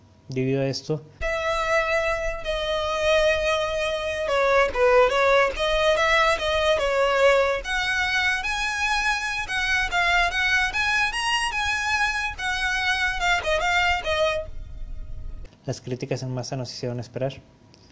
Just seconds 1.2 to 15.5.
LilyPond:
\new Staff \with { instrumentName = "violin" } { \time 4/4 \tempo 4 = 145 e''2. dis''4~ | dis''2.~ dis''8 cis''8~ | cis''8 b'4 cis''4 dis''4 e''8~ | e''8 dis''4 cis''2 fis''8~ |
fis''4. gis''2~ gis''8 | fis''4 f''4 fis''4 gis''4 | ais''4 gis''2 fis''4~ | fis''4 f''8 dis''8 f''4 dis''4 | }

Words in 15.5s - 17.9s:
las críticas en masa nos hicieron esperar.